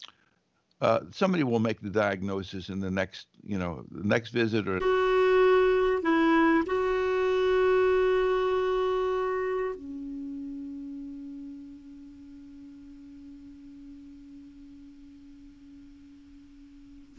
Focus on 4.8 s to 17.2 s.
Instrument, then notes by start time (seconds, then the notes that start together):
clarinet
4.80 F#4
6.02 E4
6.66 F#4
9.75 C#4